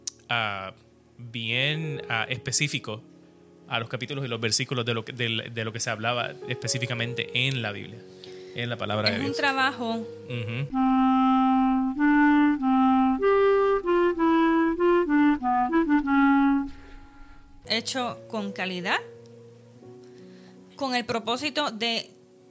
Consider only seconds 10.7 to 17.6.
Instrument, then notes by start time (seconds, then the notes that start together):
clarinet
10.70 C4
11.95 D4
12.58 C4
13.18 G4
13.83 F4
14.14 E4
14.76 F4
15.05 D4
15.40 B3
15.69 E4
15.85 D4
16.02 C#4